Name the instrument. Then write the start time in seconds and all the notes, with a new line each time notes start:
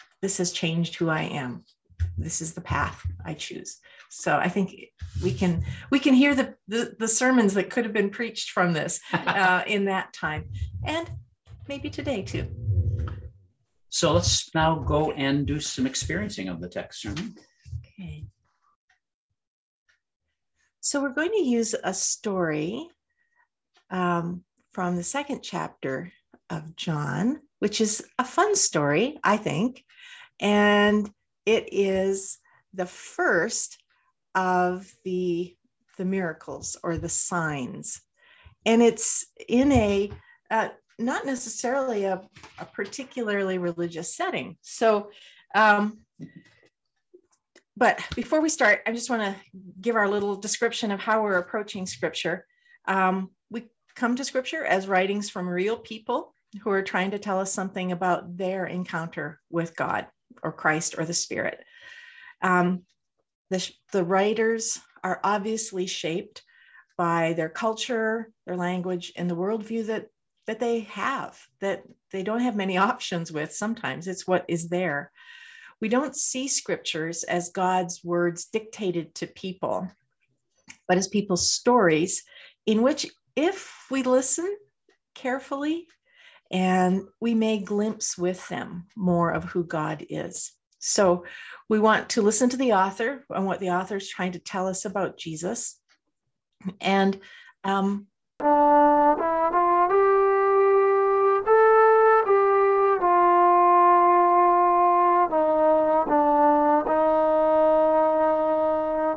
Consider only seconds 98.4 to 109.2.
trombone
98.40 D4
99.18 E4
99.52 F4
99.89 G4
101.46 A4
102.25 G4
103.00 F4
105.30 D#4
106.08 D4
106.87 D#4